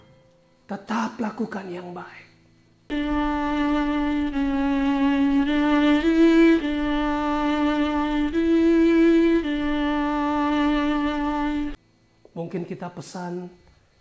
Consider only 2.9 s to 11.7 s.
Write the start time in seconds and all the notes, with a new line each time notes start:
2.90 D4
4.32 C#4
5.46 D4
6.02 E4
6.61 D4
8.33 E4
9.43 D4